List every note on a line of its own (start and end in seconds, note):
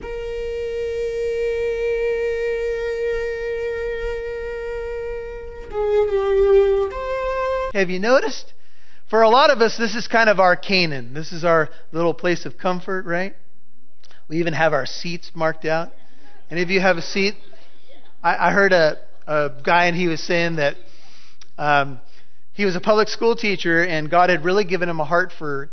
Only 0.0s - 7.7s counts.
0.02 5.69 A#4
5.70 6.08 G#4
6.08 6.90 G4
6.90 7.71 C5